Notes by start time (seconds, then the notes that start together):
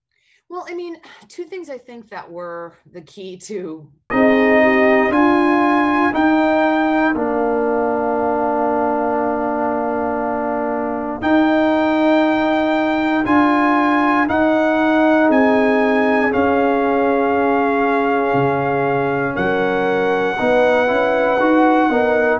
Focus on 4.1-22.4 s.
4.10 C4 D#4 G#4 D#5
4.62 G4
5.09 D4 F4 G#5
6.12 D#4 A#4 G5
7.14 A#3 D4 F5
11.21 D#4 G5
13.25 D4 F4 G#5
14.27 D#4 F#5
15.25 C4 G#4 G#5
16.30 C#4 F5
18.33 C#3
19.34 F#3 A#4 F#5
20.37 B3 D#4 B4
20.87 C#4 E4
21.39 D#4 F#4
21.90 B3 D#4 A#4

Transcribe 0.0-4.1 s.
Well, I mean, two things I think that were the key to